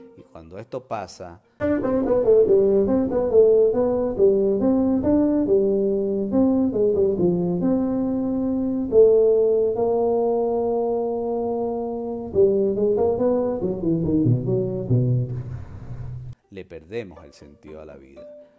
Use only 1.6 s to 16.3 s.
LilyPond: \new Staff \with { instrumentName = "tuba" } { \time 4/4 \tempo 4 = 140 d'8 c'8 b8 a8 g4 c'8 b8 | a4 b4 g4 c'4 | d'4 g2 c'4 | gis8 g8 f4 c'2~ |
c'4 a2 ais4~ | ais1~ | ais4 g4 gis8 ais8 b4 | fis8 e8 dis8 b,8 fis4 b,4 | }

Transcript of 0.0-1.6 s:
y cuando esto pasa